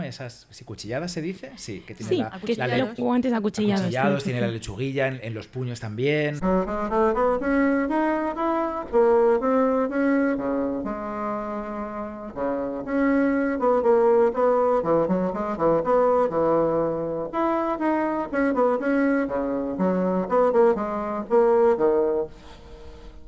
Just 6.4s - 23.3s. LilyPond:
\new Staff \with { instrumentName = "bassoon" } { \time 4/4 \tempo 4 = 121 fis8 gis8 a8 b8 cis'4 dis'4 | e'4 ais4 c'4 cis'4 | cis4 gis2. | cis4 cis'4. b8 ais4 |
b4 e8 fis8 gis8 e8 b4 | e2 e'4 dis'4 | cis'8 b8 cis'4 cis4 fis4 | b8 ais8 gis4 ais4 dis4 | }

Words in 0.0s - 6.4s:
Esas, ¿sí, cuchilladas se dice? Sí, que tiene sí, la, la guantes acuchillados. acuchillados, sí. tiene la lechuguilla en, en los puños también.